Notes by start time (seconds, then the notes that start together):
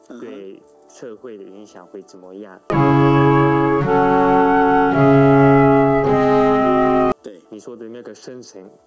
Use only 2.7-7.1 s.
2.70 C#3 E4 G#4 C#5
3.81 F#3 C#4 A4 F#5
4.92 C#3 G#4 E5
6.04 G#3 C4 D#5
6.60 F#4